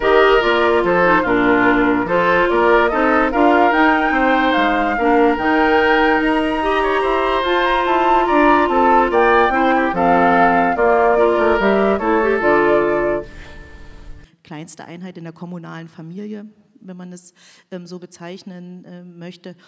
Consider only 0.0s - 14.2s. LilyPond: <<
  \new Staff \with { instrumentName = "flute" } { \time 4/4 \tempo 4 = 145 dis''4 d''4 c''4 ais'4~ | ais'4 c''4 d''4 dis''4 | f''4 g''2 f''4~ | f''4 g''2 ais''4~ |
ais''2 a''8 ais''8 a''4 | ais''4 a''4 g''2 | f''2 d''2 | e''4 cis''4 d''2 | }
  \new Staff \with { instrumentName = "oboe" } { \time 4/4 ais'2 a'4 f'4~ | f'4 a'4 ais'4 a'4 | ais'2 c''2 | ais'1 |
dis''8 cis''8 c''2. | d''4 a'4 d''4 c''8 g'8 | a'2 f'4 ais'4~ | ais'4 a'2. | }
  \new Staff \with { instrumentName = "clarinet" } { \time 4/4 g'4 f'4. dis'8 d'4~ | d'4 f'2 dis'4 | f'4 dis'2. | d'4 dis'2. |
g'2 f'2~ | f'2. e'4 | c'2 ais4 f'4 | g'4 e'8 g'8 f'2 | }
  \new Staff \with { instrumentName = "bassoon" } { \time 4/4 dis4 ais4 f4 ais,4~ | ais,4 f4 ais4 c'4 | d'4 dis'4 c'4 gis4 | ais4 dis2 dis'4~ |
dis'4 e'4 f'4 e'4 | d'4 c'4 ais4 c'4 | f2 ais4. a8 | g4 a4 d2 | }
>>